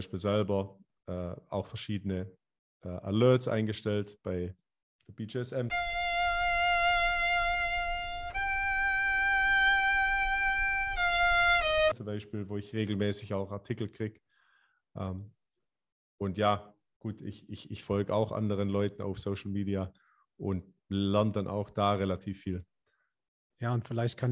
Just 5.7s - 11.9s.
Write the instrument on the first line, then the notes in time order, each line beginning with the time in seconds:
violin
5.70 F5
8.33 G5
10.96 F5
11.61 D#5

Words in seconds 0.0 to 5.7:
Beispiel selber äh, auch verschiedene äh, Alerts eingestellt bei der BJSM